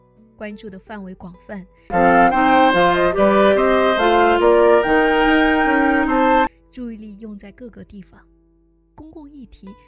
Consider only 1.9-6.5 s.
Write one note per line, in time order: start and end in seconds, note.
1.90 2.32 F3
1.90 2.32 C4
1.90 2.30 A4
1.90 2.30 F5
2.30 2.73 C4
2.30 2.72 D#4
2.30 3.14 C5
2.30 2.72 G5
2.72 3.15 F3
2.72 3.12 F4
2.72 2.94 F5
2.94 3.15 D#5
3.12 3.55 G3
3.12 3.95 G4
3.12 3.55 B4
3.12 3.57 D5
3.55 3.96 C4
3.55 4.39 C5
3.55 3.98 D#5
3.96 4.38 A3
3.96 4.83 F4
3.96 4.40 F5
4.39 4.81 A#3
4.39 6.06 A#4
4.39 4.82 D5
4.82 5.26 D#3
4.82 6.47 D#4
4.82 6.07 G5
5.26 5.65 D#4
5.65 6.06 C#4
6.06 6.47 C4
6.06 6.47 C5
6.06 6.47 A5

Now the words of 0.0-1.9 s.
关注的范围广泛，